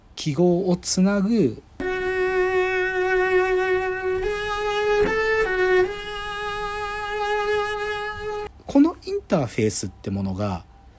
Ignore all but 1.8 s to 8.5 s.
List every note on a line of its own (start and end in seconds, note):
1.80 4.23 F#4
4.23 5.04 G#4
5.06 5.45 A4
5.45 5.84 F#4
5.84 8.47 G#4